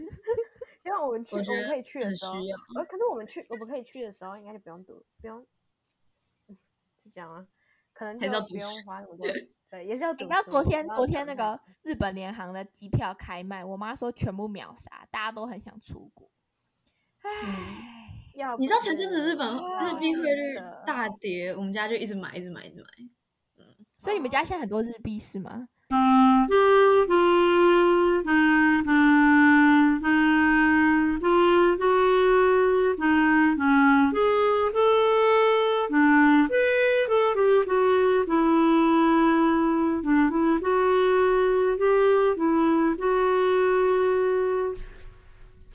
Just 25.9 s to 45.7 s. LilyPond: \new Staff \with { instrumentName = "clarinet" } { \time 4/4 \tempo 4 = 102 c'4 g'4 f'2 | dis'4 d'2 dis'4~ | dis'4 f'4 fis'2 | dis'4 cis'4 gis'4 a'4~ |
a'4 d'4 b'4 a'8 g'8 | fis'4 e'2. | d'8 e'8 fis'2 g'4 | e'4 fis'2. | }